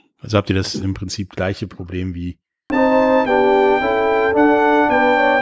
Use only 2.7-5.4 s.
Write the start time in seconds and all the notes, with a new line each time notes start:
2.70 C4 D#4 C5 A5
3.25 B3 D4 G4 G5
3.80 C#4 E4 A4
4.32 D4 F#5
4.89 B3 B4 G5
5.15 C#5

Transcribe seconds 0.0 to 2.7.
Also habt ihr das im Prinzip gleiche Problem wie